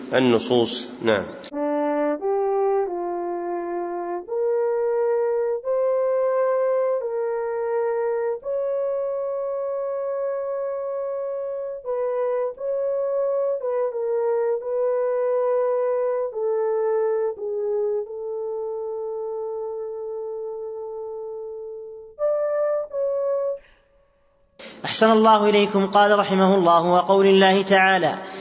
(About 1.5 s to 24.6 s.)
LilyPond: \new Staff \with { instrumentName = "horn" } { \time 4/4 \tempo 4 = 87 d'4 g'4 f'2 | ais'2 c''2 | ais'2 cis''2~ | cis''2. b'4 |
cis''4. b'8 ais'4 b'4~ | b'4. a'4. gis'4 | a'1~ | a'2 d''4 cis''4 | }